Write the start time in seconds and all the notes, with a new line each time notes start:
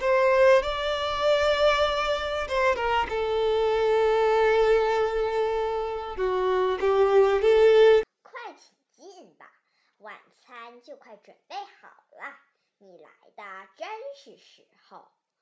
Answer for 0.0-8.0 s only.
0.00 C5
0.62 D5
2.48 C5
2.76 A#4
3.09 A4
6.16 F#4
6.80 G4
7.41 A4